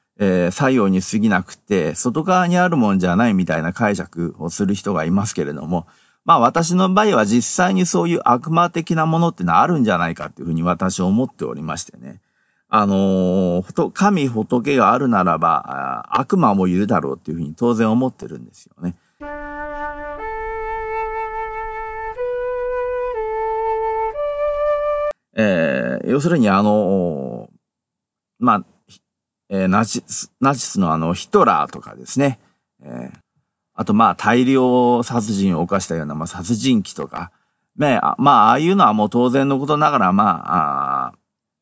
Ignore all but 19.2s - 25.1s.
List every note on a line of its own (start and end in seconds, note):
19.20 20.17 D4
20.17 22.14 A4
22.16 23.13 B4
23.13 24.12 A4
24.13 25.11 D5